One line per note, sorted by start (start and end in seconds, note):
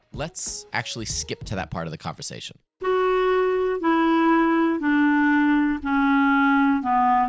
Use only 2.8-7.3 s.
2.81 3.80 F#4
3.80 4.80 E4
4.80 5.80 D4
5.82 6.82 C#4
6.82 7.28 B3